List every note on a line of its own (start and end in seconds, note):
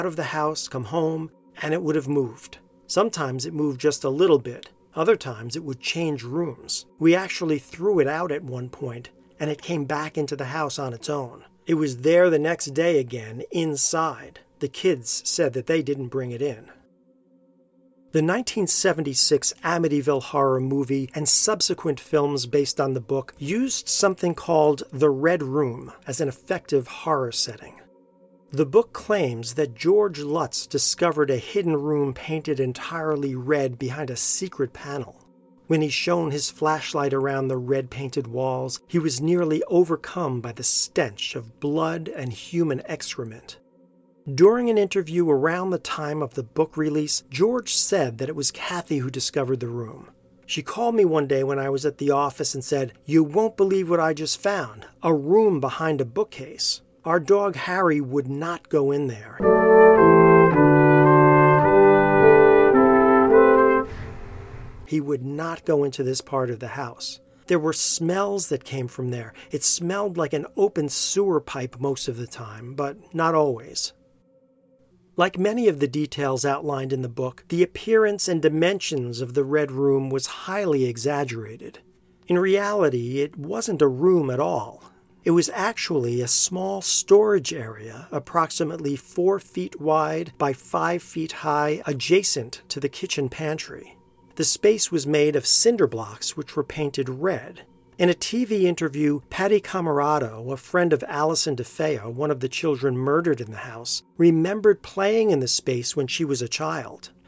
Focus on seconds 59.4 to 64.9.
59.40 59.97 F#3
59.40 60.51 A3
59.40 59.96 A4
59.40 59.97 D5
59.96 60.51 E3
59.96 60.51 G4
59.96 60.52 C5
60.51 61.62 D3
60.51 62.74 D4
60.51 61.62 F#4
60.51 61.05 B4
61.05 61.60 C5
61.62 62.18 G3
61.62 63.84 G4
61.62 62.73 B4
62.20 62.72 A3
62.72 63.27 C4
62.72 63.30 E4
62.72 63.28 A4
63.27 63.83 A3
63.27 63.86 C4
63.27 63.56 B4
63.56 63.84 C5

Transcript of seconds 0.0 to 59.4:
of the house, come home, and it would have moved. Sometimes it moved just a little bit, other times it would change rooms. We actually threw it out at one point, and it came back into the house on its own. It was there the next day again, inside. The kids said that they didn't bring it in. The 1976 Amityville horror movie and subsequent films based on the book used something called the Red Room as an effective horror setting. The book claims that George Lutz discovered a hidden room painted entirely red behind a secret panel. When he shone his flashlight around the red painted walls, he was nearly overcome by the stench of blood and human excrement. During an interview around the time of the book release, George said that it was Kathy who discovered the room. She called me one day when I was at the office and said, You won't believe what I just found a room behind a bookcase. Our dog Harry would not go in there.